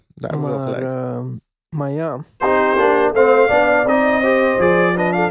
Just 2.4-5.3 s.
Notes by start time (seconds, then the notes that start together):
2.40 C4 D#4 G4 C5
2.77 A#3 D4
3.13 A3 C4 C5 F5
3.48 B3 D4 D5
3.84 C4 D#4 D#5
4.20 G4 C5
4.58 F3 G#4 D5
4.95 D4 B4 D#5
5.12 A4 F5